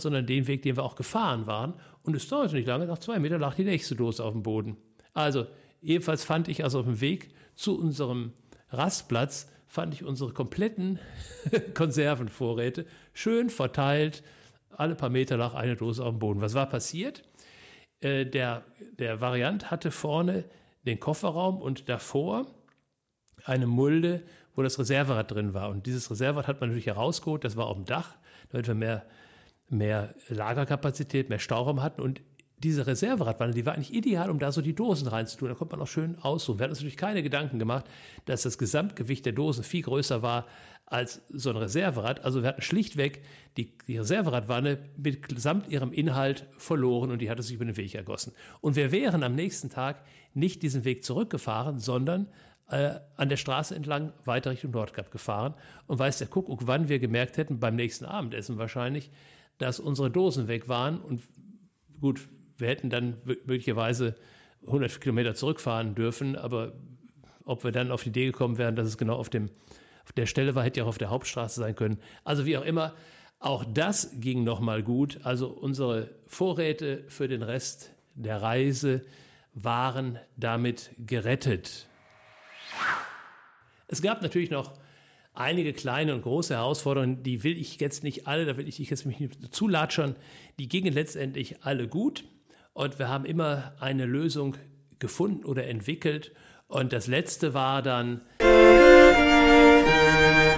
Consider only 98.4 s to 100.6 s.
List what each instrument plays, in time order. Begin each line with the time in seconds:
98.40 cello A3, viola F4, violin C5 F5
98.78 cello D4
99.13 cello A#3, viola D4, violin A#4
99.84 cello D#3, viola D#4, violin G5